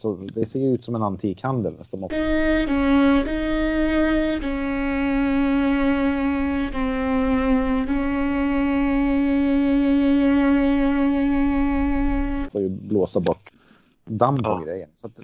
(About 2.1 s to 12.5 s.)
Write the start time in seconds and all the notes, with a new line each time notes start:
2.10 D#4
2.67 C#4
3.25 D#4
4.41 C#4
6.72 C4
7.87 C#4